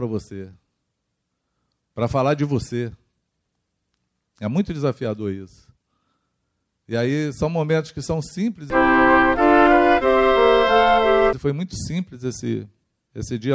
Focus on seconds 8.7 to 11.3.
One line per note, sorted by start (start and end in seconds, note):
8.70 9.37 C3
8.70 9.36 E4
8.70 9.36 G4
8.70 9.34 C5
9.34 10.00 D4
9.34 10.00 F4
9.34 9.69 A4
9.34 10.00 F5
9.69 10.00 B4
10.00 10.33 C4
10.00 10.66 G4
10.00 11.32 C5
10.00 10.68 E5
10.35 10.66 A#3
10.66 11.32 A3
10.66 11.01 A4
10.66 11.00 F5
11.00 11.33 G4
11.00 11.32 E5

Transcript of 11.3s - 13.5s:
e foi muito simples esse, esse dia